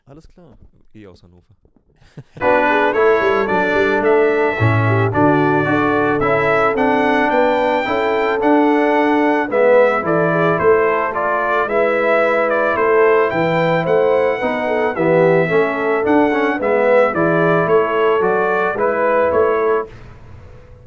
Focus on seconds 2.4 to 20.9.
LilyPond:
<<
  \new Staff \with { instrumentName = "trumpet" } { \time 4/4 \tempo 4 = 110 b'4 cis''4 d''4 e''4~ | e''4 d''2 e''4 | fis''4 g''2 fis''4~ | fis''4 e''4 d''4 c''4 |
d''4 e''4. d''8 c''4 | g''4 fis''2 e''4~ | e''4 fis''4 e''4 d''4 | cis''4 d''4 b'4 cis''4 | }
  \new Staff \with { instrumentName = "horn" } { \time 4/4 fis'8 gis'8 a'2.~ | a'8 g'8 fis'4 a'2~ | a'4 b'4 a'2~ | a'4 b'4 a'8 gis'8 a'4~ |
a'4 b'2 a'4 | b'4 c''4 b'8 a'8 g'4 | a'2 b'4 gis'4 | a'2 b'4. a'8 | }
  \new Staff \with { instrumentName = "trombone" } { \time 4/4 d'4 e'4 d'2 | cis'4 d'4 fis'4 e'4 | d'2 e'4 d'4~ | d'4 b4 e'2 |
f'4 e'2.~ | e'2 dis'4 b4 | cis'4 d'8 cis'8 b4 e'4~ | e'4 fis'4 e'2 | }
  \new Staff \with { instrumentName = "tuba" } { \time 4/4 b4 a8 g8 fis8 g8 a4 | a,4 d4 d'4 cis'4 | c'4 b4 cis'4 d'4~ | d'4 gis4 e4 a4~ |
a4 gis2 a4 | e4 a4 b4 e4 | a4 d'4 gis4 e4 | a4 fis4 gis4 a4 | }
>>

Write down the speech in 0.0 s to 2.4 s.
Alles klar. eh aus Hannover.